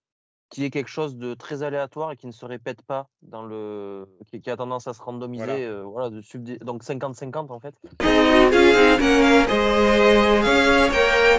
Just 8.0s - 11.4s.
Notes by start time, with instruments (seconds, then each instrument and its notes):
8.00 cello C4, violin D#4 D#5, viola G#4
8.29 viola F#4
8.49 cello C#4, viola F4, violin G#4 F5
8.74 cello C4, viola D#4
8.98 cello A#3, viola C#4, violin A#4 F#5
9.21 violin F5
9.46 cello G#3, viola G#4, violin C5 D#5
10.42 cello C#4, violin C#5 F5
10.91 cello A#3, viola A#4, violin G5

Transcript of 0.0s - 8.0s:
qui est quelque chose de très aléatoire et qui ne se répète pas dans le. qui, qui a tendance à se randomiser, Voilà. euh, voilà, de donc 50-50 en fait.